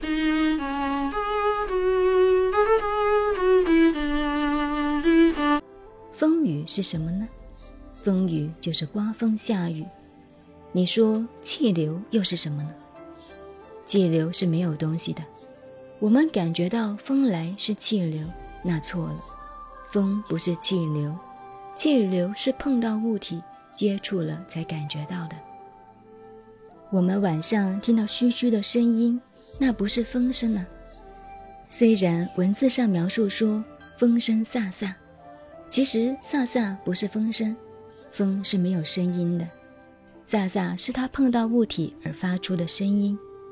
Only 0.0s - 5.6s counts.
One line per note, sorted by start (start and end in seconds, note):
0.02 0.58 D#4
0.58 1.12 C#4
1.12 1.68 G#4
1.68 2.52 F#4
2.53 2.66 G#4
2.66 2.79 A4
2.79 3.35 G#4
3.35 3.63 F#4
3.66 3.93 E4
3.93 5.03 D4
5.03 5.31 E4
5.37 5.60 D4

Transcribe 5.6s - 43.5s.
风雨是什么呢？风雨就是刮风下雨。你说气流又是什么呢？气流是没有东西的，我们感觉到风来是气流，那错了。风不是气流，气流是碰到物体接触了才感觉到的。我们晚上听到嘘嘘的声音，那不是风声呢。虽然文字上描述说风声飒飒，其实飒飒不是风声，风是没有声音的，飒飒是它碰到物体而发出的声音，